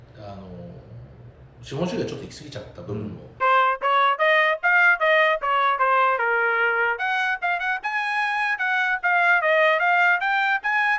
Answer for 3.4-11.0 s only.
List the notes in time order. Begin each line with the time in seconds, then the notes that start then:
3.40 C5
3.81 C#5
4.18 D#5
4.62 F5
4.99 D#5
5.41 C#5
5.78 C5
6.18 A#4
6.98 F#5
7.41 F5
7.59 F#5
7.82 G#5
8.58 F#5
9.03 F5
9.41 D#5
9.79 F5
10.20 G5
10.63 G#5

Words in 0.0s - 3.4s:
あの資本主義がちょっと行き過ぎちゃった部分も